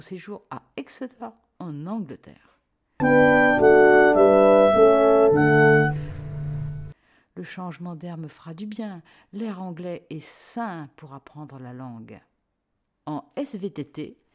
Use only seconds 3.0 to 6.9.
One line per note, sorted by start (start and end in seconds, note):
3.00 3.58 B3
3.00 4.74 D4
3.00 3.56 B4
3.00 3.60 G5
3.56 4.15 A3
3.56 4.14 F#4
3.56 4.14 F#5
4.14 4.72 G3
4.14 4.74 B4
4.14 5.29 E5
4.74 5.30 A3
4.74 5.32 C#4
4.74 5.91 A4
5.30 5.88 D3
5.30 5.91 A3
5.30 5.93 F#5